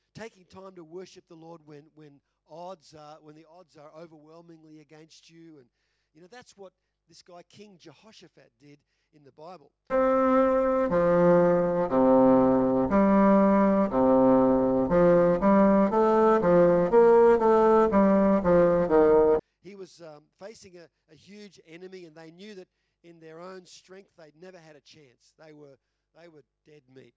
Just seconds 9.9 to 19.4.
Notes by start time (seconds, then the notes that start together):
9.90 C4
10.90 F3
11.88 C3
12.89 G3
13.90 C3
14.88 F3
15.40 G3
15.90 A3
16.40 F3
16.90 A#3
17.38 A3
17.90 G3
18.43 F3
18.87 D#3